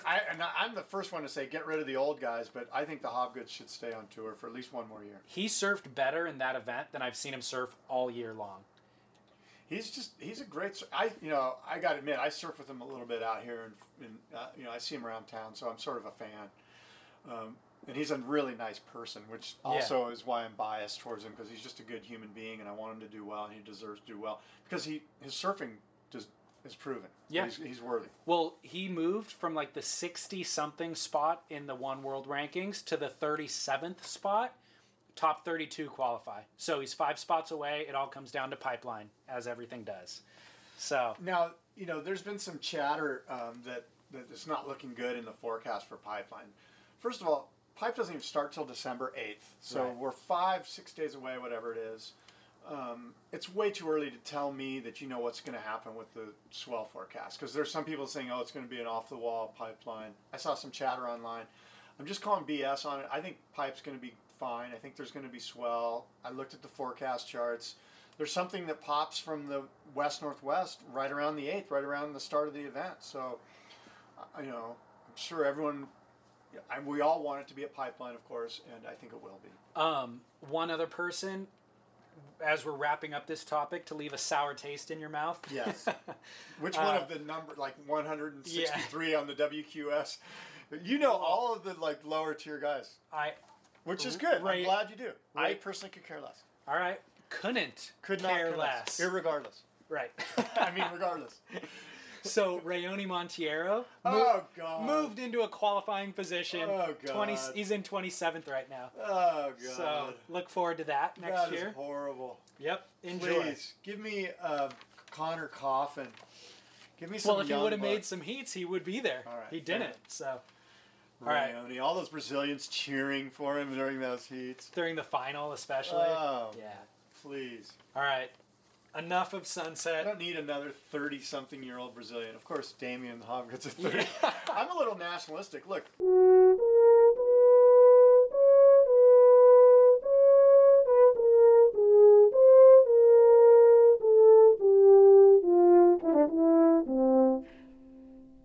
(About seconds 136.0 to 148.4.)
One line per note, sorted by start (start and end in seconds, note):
136.00 136.57 F#4
136.58 137.15 A#4
137.16 138.30 B4
138.31 138.86 C#5
138.86 140.00 B4
140.02 140.85 C#5
140.85 141.14 B4
141.15 141.72 A#4
141.74 142.31 G#4
142.32 142.85 C5
142.85 143.99 A#4
144.00 144.57 A4
144.59 145.42 G4
145.42 145.99 F4
146.02 146.13 E4
146.13 146.28 D4
146.28 146.85 E4
146.86 147.43 C4